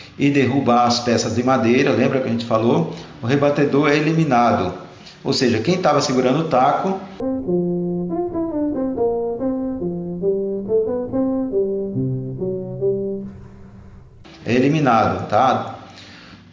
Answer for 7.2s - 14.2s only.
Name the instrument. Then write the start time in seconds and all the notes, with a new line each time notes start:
tuba
7.20 C4
7.46 F3
8.09 F4
8.33 E4
8.51 D4
8.74 C4
8.96 A#3
9.39 C4
9.79 F3
10.21 G3
10.67 A3
10.86 B3
11.12 C4
11.51 G3
11.94 C3
12.39 F#3
12.79 G3